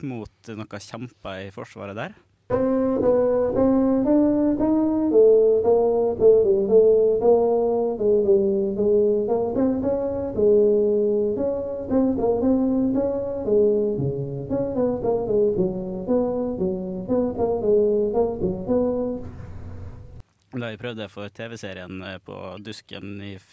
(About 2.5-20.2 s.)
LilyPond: \new Staff \with { instrumentName = "tuba" } { \time 4/4 \tempo 4 = 115 c'4 b4 c'4 d'4 | dis'4 a4 ais4 a8 g8 | a4 ais4. gis8 g4 | gis4 ais8 c'8 cis'4 gis4~ |
gis4 cis'4 c'8 ais8 c'4 | cis'4 gis4 cis4 cis'8 b8 | ais8 gis8 fis4 b4 fis4 | b8 ais8 gis4 ais8 fis8 b4 | }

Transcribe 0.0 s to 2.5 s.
mot noen kjemper i forsvaret der.